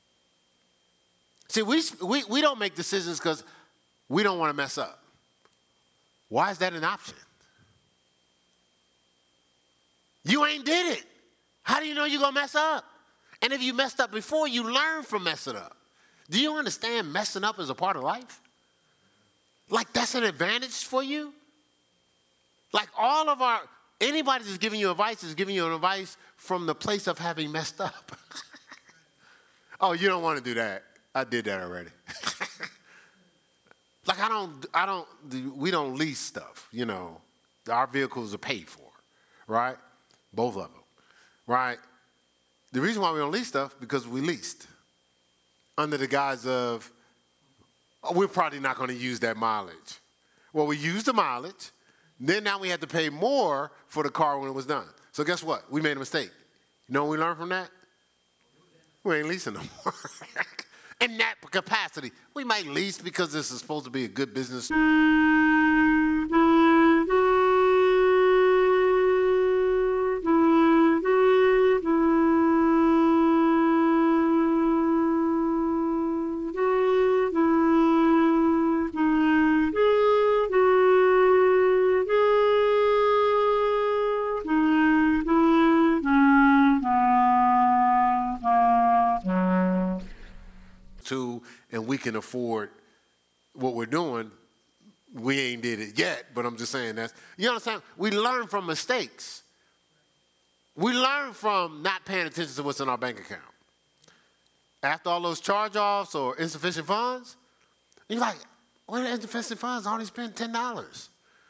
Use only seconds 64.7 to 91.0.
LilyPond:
\new Staff \with { instrumentName = "clarinet" } { \time 4/4 \tempo 4 = 76 dis'2 e'4 fis'4~ | fis'2. e'4 | fis'4 e'2.~ | e'2. fis'4 |
e'2 dis'4 gis'4 | fis'2 gis'2~ | gis'4 dis'4 e'4 cis'4 | b2 ais4 fis4 | }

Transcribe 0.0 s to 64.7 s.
See, we, we, we don't make decisions because we don't want to mess up. Why is that an option? You ain't did it. How do you know you're going to mess up? And if you messed up before, you learn from messing up. Do you understand messing up is a part of life? Like that's an advantage for you? Like all of our, anybody that's giving you advice is giving you advice from the place of having messed up. oh, you don't want to do that. I did that already. like I don't, I don't, we don't lease stuff, you know. Our vehicles are paid for, right? Both of them, right? The reason why we don't lease stuff because we leased under the guise of oh, we're probably not going to use that mileage. Well, we use the mileage. Then now we had to pay more for the car when it was done. So guess what? We made a mistake. You know what we learned from that? We ain't leasing no more. In that capacity, we might lease because this is supposed to be a good business